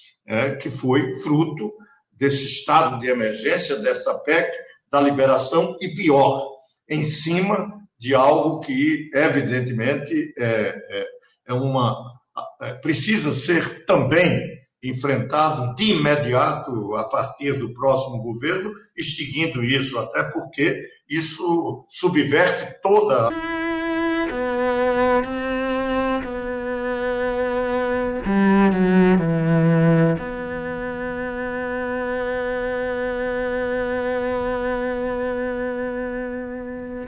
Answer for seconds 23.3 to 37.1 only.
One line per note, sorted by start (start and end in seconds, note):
23.30 24.28 E4
24.30 25.24 B3
25.24 26.22 C4
26.23 28.20 B3
28.25 28.71 G3
28.71 29.18 F#3
29.18 30.16 E3
30.18 37.07 B3